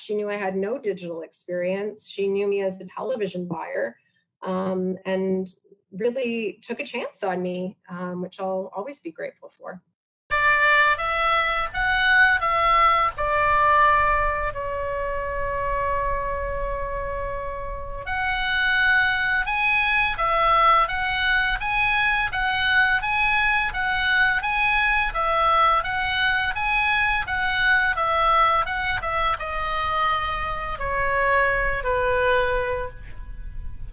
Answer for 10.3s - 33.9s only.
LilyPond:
\new Staff \with { instrumentName = "oboe" } { \time 4/4 \tempo 4 = 85 d''4 e''4 fis''4 e''4 | d''2 cis''2~ | cis''2. fis''4~ | fis''4 gis''4 e''4 fis''4 |
gis''4 fis''4 gis''4 fis''4 | gis''4 e''4 fis''4 gis''4 | fis''4 e''4 fis''8 e''8 dis''4~ | dis''4 cis''4. b'4. | }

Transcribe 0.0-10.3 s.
She knew I had no digital experience. She knew me as a television buyer um, and really took a chance on me, um, which I'll always be grateful for.